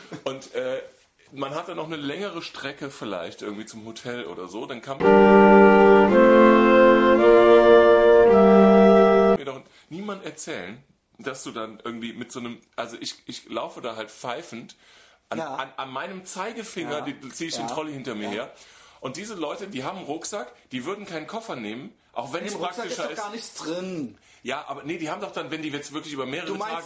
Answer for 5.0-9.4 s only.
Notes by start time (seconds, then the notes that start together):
5.00 G3 D4 G4 A#4
6.08 A3 C4 F4 C5
7.17 A#3 D5
8.27 G3 G4 E5